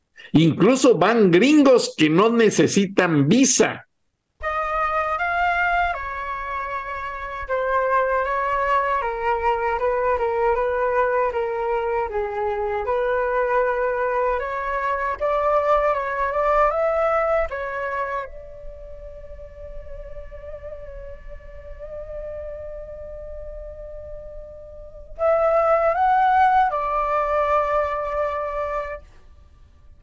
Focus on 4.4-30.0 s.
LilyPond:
\new Staff \with { instrumentName = "flute" } { \time 4/4 \tempo 4 = 78 dis''4 f''4 cis''2 | c''4 cis''4 ais'4 b'8 ais'8 | b'4 ais'4 gis'4 b'4~ | b'4 cis''4 d''4 cis''8 d''8 |
e''4 cis''4 d''2~ | d''1~ | d''2. e''4 | fis''4 d''2. | }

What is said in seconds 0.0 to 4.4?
incluso van gringos que no necesitan visa,